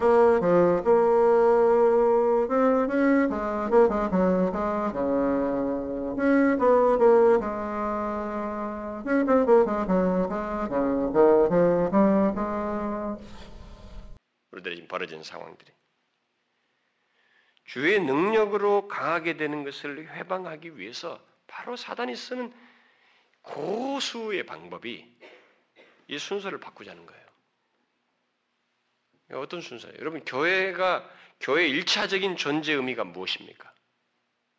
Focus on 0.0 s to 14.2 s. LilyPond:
\new Staff \with { instrumentName = "bassoon" } { \time 4/4 \tempo 4 = 146 ais4 f4 ais2~ | ais2 c'4 cis'4 | gis4 ais8 gis8 fis4 gis4 | cis2. cis'4 |
b4 ais4 gis2~ | gis2 cis'8 c'8 ais8 gis8 | fis4 gis4 cis4 dis4 | f4 g4 gis2 | }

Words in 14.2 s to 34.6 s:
우리들이 지금 벌어진 상황들이. 주의 능력으로 강하게 되는 것을 회방하기 위해서 바로 사단이 쓰는 고수의 방법이 이 순서를 바꾸자는 거예요. 어떤 순서예요? 여러분, 교회가, 교회의 일차적인 존재 의미가 무엇입니까?